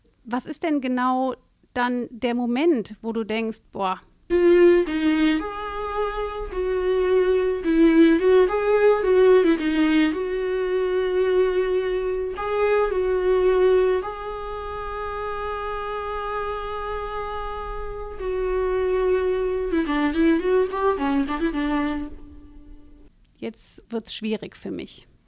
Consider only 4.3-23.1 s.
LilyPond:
\new Staff \with { instrumentName = "viola" } { \time 4/4 \tempo 4 = 108 f'4 dis'4 gis'2 | fis'2 e'4 fis'8 gis'8~ | gis'8 fis'8. e'16 dis'4 fis'4.~ | fis'2~ fis'8 gis'4 fis'8~ |
fis'4. gis'2~ gis'8~ | gis'1~ | gis'4 fis'2~ fis'8. e'16 | d'8 e'8 fis'8 g'8 cis'8 d'16 e'16 d'4 | }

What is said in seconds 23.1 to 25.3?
jetzt wird es schwierig für mich?